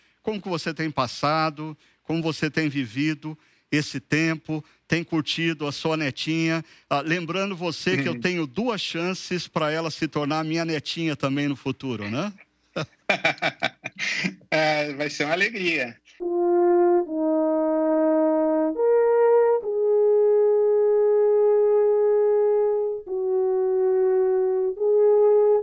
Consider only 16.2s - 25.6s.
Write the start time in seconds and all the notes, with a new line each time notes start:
16.20 F4
17.06 D#4
18.75 A#4
19.62 G#4
23.06 F#4
24.76 G#4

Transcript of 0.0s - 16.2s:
como que você tem passado, como você tem vivido esse tempo, tem curtido a sua netinha, ah, lembrando você que eu tenho duas chances para ela se tornar minha netinha também no futuro, né? é, vai ser uma alegria.